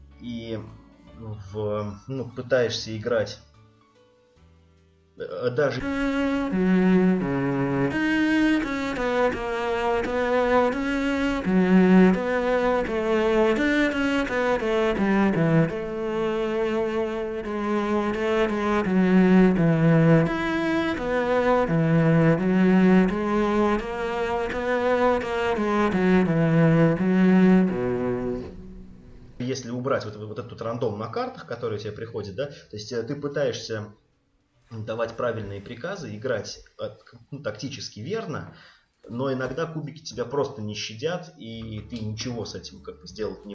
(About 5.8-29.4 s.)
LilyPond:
\new Staff \with { instrumentName = "cello" } { \time 4/4 \tempo 4 = 85 cis'4 fis4 cis4 dis'4 | cis'8 b8 ais4 b4 cis'4 | fis4 b4 a4 d'8 cis'8 | b8 a8 g8 e8 a2~ |
a8 gis4 a8 gis8 fis4 e8~ | e8 e'4 b4 e4 fis8~ | fis8 gis4 ais4 b4 ais8 | gis8 fis8 e4 fis4 b,4 | }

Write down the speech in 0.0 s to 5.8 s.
и в, ну, пытаешься играть э, даже